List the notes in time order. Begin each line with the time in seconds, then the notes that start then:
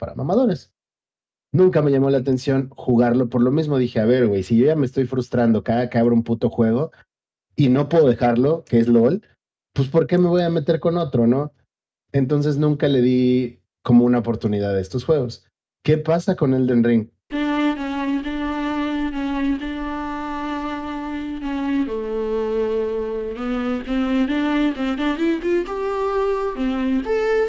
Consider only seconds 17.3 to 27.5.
17.32 D4
17.76 C#4
18.23 D4
19.12 C#4
19.60 D4
21.41 C#4
21.87 A3
23.36 B3
23.86 C4
24.28 D4
24.76 C4
24.98 D4
25.17 E4
25.42 F4
25.66 G4
26.55 C4
27.05 A4